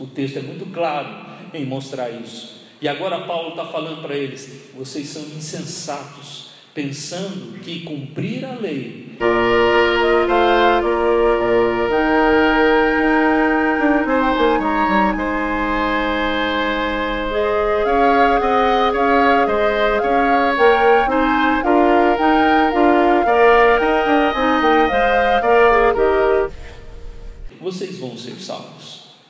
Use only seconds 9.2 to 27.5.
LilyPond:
<<
  \new Staff \with { instrumentName = "flute" } { \time 4/4 \tempo 4 = 111 d''4. dis''8 f''4 d''4~ | d''4 g''2.~ | g''4 gis''16 g''16 gis''8 ais''4 gis''4~ | gis''2. dis''4 |
f''4 fis''4 f''4 dis''4 | f''4 g''4 gis''4 f''4 | g''4 f''2 g''4 | gis''8 g''8 f''2 dis''4 | }
  \new Staff \with { instrumentName = "oboe" } { \time 4/4 ais'2 c''4 ais'4~ | ais'1~ | ais'4 c''4 cis''4 c''4~ | c''1 |
cis''4 dis''4 cis''4 c''4 | cis''2 c''4 ais'4~ | ais'2 d''4 dis''4~ | dis''2 d''4 ais'4 | }
  \new Staff \with { instrumentName = "clarinet" } { \time 4/4 f'1~ | f'4 dis'2.~ | dis'1~ | dis'2. gis'4~ |
gis'1~ | gis'4 ais'4 dis'4 f'4 | dis'4 f'4 ais'2 | dis'4 c''4 ais'8 gis'8 g'4 | }
  \new Staff \with { instrumentName = "bassoon" } { \time 4/4 ais,4 ais4 a4 ais4 | ais,4 dis2 dis'4~ | dis'8 d'8 c'8 ais8 gis8 g8 gis4~ | gis1 |
cis'4 c'4 cis'4 gis4 | cis'4 ais4 c'4 d'4 | dis'4 d'4 ais4 dis'8 d'8 | c'8 ais8 gis4 ais4 dis4 | }
>>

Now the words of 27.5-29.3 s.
vocês vão ser salvos.